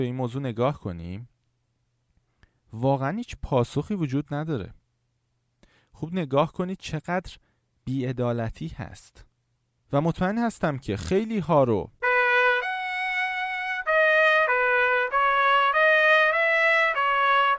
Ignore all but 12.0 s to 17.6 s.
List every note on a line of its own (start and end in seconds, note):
12.02 12.61 B4
12.61 13.85 F#5
13.86 14.47 D#5
14.47 15.09 B4
15.11 15.73 C#5
15.73 16.32 D#5
16.32 16.94 E5
16.95 17.56 C#5